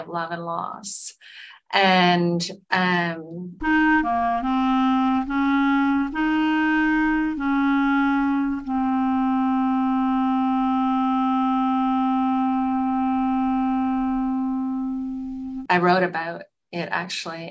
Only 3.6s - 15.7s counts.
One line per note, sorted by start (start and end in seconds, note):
3.62 4.03 D#4
4.03 4.42 A#3
4.42 5.25 C4
5.26 6.09 C#4
6.12 7.36 D#4
7.36 8.61 C#4
8.64 15.66 C4